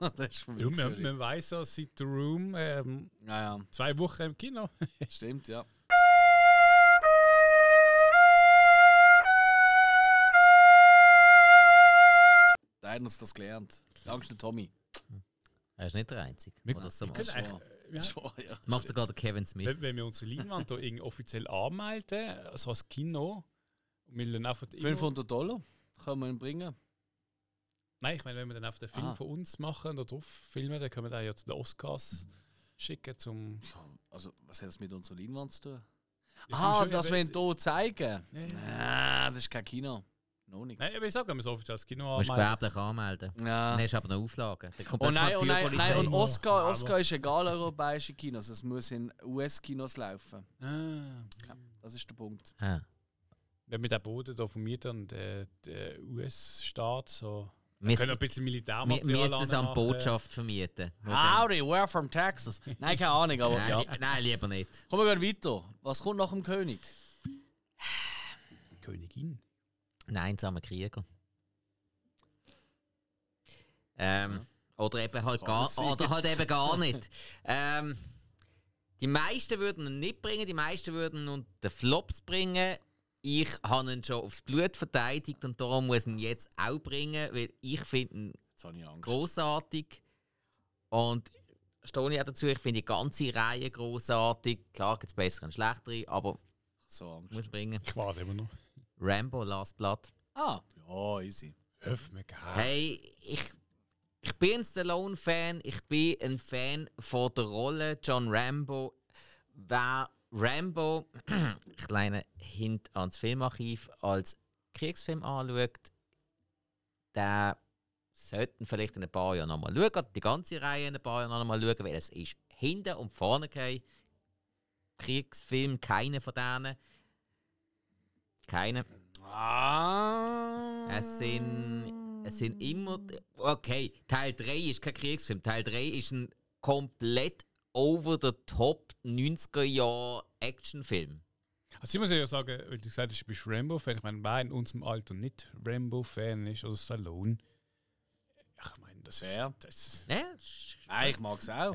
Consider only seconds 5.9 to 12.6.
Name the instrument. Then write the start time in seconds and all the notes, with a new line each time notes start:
trumpet
5.90 F5
7.02 D#5
8.11 F5
9.24 F#5
10.32 F5